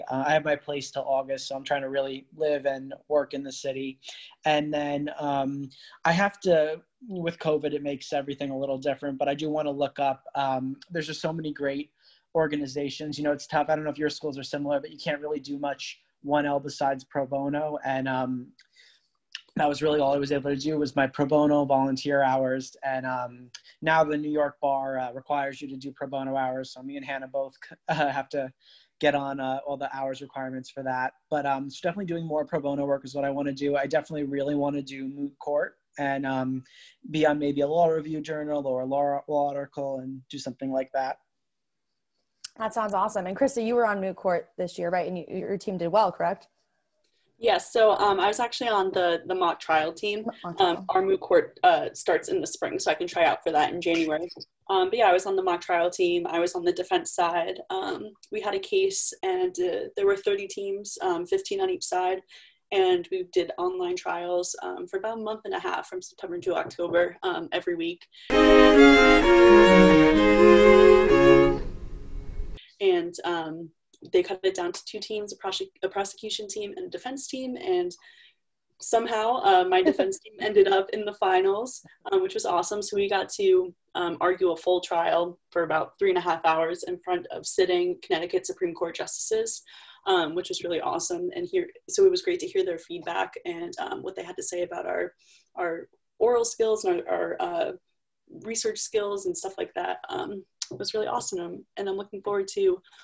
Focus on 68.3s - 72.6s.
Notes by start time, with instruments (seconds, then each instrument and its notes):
68.30 cello C4, viola D#4, violin G#4 D#5
68.74 viola C#4, cello C#4, violin F5
68.94 cello C4
69.01 viola D#4
69.21 cello A#3, viola F4, violin A#4 C#5
69.48 cello G#3
69.66 cello F#3, viola D#4
69.92 cello D#3
70.13 cello G#3, violin G#4 C5
70.37 viola F4
70.60 viola F#4
71.08 cello C#3, viola F4, violin C#5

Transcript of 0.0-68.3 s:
Uh, I have my place till August, so I'm trying to really live and work in the city. And then um, I have to, with COVID, it makes everything a little different, but I do want to look up, um, there's just so many great organizations. You know, it's tough. I don't know if your schools are similar, but you can't really do much 1L besides pro bono. And um, that was really all I was able to do was my pro bono volunteer hours. And um, now the New York bar uh, requires you to do pro bono hours. So me and Hannah both uh, have to get on uh, all the hours requirements for that. But um, so definitely doing more pro bono work is what I want to do. I definitely really want to do moot court and um, be on maybe a law review journal or a law, law article and do something like that. That sounds awesome. And Krista, you were on moot court this year, right? And you, your team did well, correct? Yes, so um, I was actually on the the mock trial team. Um, our moot court uh, starts in the spring, so I can try out for that in January. Um, but yeah, I was on the mock trial team. I was on the defense side. Um, we had a case, and uh, there were 30 teams, um, 15 on each side, and we did online trials um, for about a month and a half from September to October um, every week.